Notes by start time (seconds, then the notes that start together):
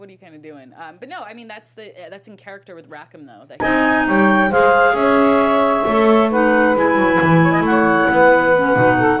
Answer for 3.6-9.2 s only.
3.60 C4 D#4 D#5 G#5
4.06 G3 C#5 G5
4.49 G#3 G#4 C5 F5
4.93 C#4 E5
4.99 C#5
5.86 A3 A4
6.29 D#4 B4 F#5
6.75 G#3 E4 G#5
6.96 F#3
7.21 E3
7.42 C#5
7.51 D#5
7.60 A3 F#5
7.68 C#5
8.10 B3 B4
8.55 C#4
8.74 B2 D#4
8.97 A4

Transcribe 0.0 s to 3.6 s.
What are you kind of doing? Um, but no, I mean that's the uh, that's in character with Rackham though that